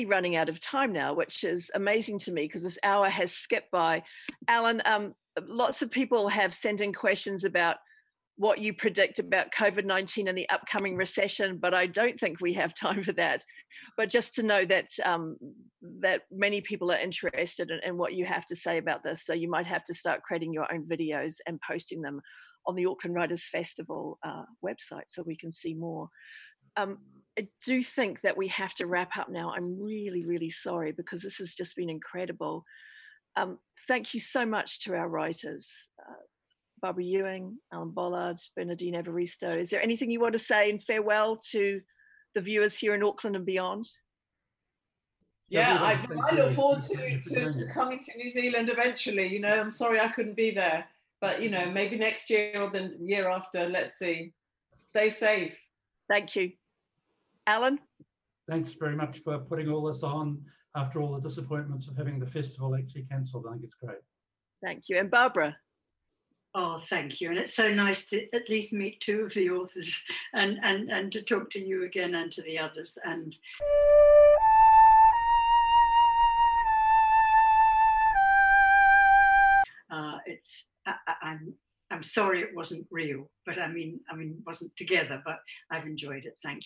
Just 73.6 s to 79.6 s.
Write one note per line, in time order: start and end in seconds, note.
73.60 74.36 D5
74.36 75.12 A5
75.12 76.63 A#5
76.63 78.14 A5
78.14 79.64 G5